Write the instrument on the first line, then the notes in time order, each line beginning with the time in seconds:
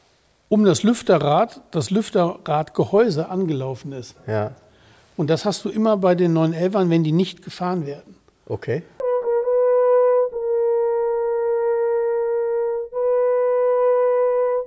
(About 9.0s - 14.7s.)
horn
9.00 B4
9.23 A#4
9.43 B4
10.32 A#4
12.92 B4